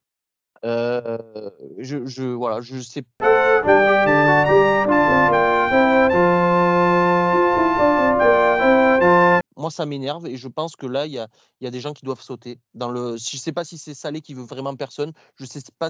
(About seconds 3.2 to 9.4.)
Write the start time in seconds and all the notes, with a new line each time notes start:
3.20 A3 A4 C5 F#5
3.62 G3 D4 D5 G5
3.86 G4
4.05 D3 A5
4.27 F#4
4.44 G3 G4 A#5
4.85 D4 F4 A5
5.08 C4
5.28 A#3 G5
5.70 C4 E4 C5
6.09 F3 F4 A5
7.33 F4
7.56 E4
7.77 D4 D5
7.97 C4
8.18 A#3 G5
8.58 C4 E4 C5
9.00 F3 F4 A5